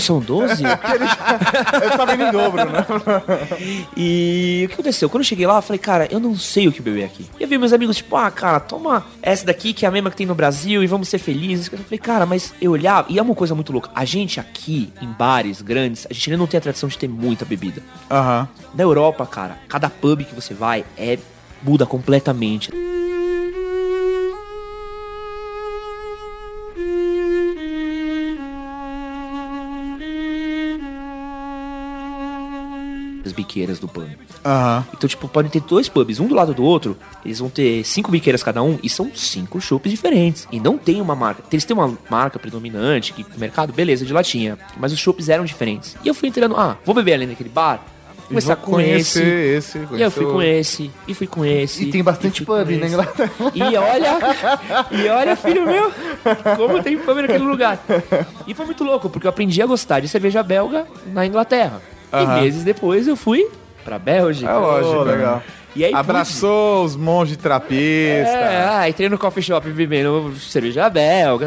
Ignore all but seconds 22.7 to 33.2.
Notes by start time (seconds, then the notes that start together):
22.72 F4
23.52 F#4
24.32 G#4
26.76 F4
27.56 D#4
28.36 C#4
29.99 D#4
30.78 C#4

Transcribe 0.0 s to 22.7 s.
são 12? Ele tá vendo em dobro, né? E o que aconteceu? Quando eu cheguei lá, eu falei, cara, eu não sei o que beber aqui. E eu vi meus amigos, tipo, ah, cara, toma essa daqui que é a mesma que tem no Brasil e vamos ser felizes. Eu falei, cara, mas eu olhava, e é uma coisa muito louca. A gente aqui, em bares grandes, a gente ainda não tem a tradição de ter muita bebida. Aham. Na Europa, cara, cada pub que você vai é. Muda completamente